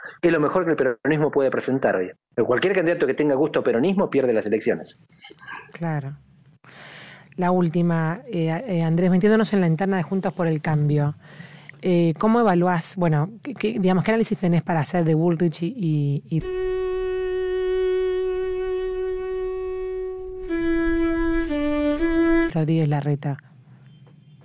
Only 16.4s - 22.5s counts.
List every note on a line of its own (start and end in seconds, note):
16.42 20.48 F#4
20.48 21.48 E4
21.48 21.99 D4
21.99 22.50 E4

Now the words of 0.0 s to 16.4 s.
es lo mejor que el peronismo puede presentar hoy. Pero cualquier candidato que tenga gusto peronismo pierde las elecciones. Claro. La última, eh, eh, Andrés, metiéndonos en la interna de Juntos por el Cambio. Eh, ¿Cómo evaluás, bueno, qué, digamos, qué análisis tenés para hacer de Bullrich y, y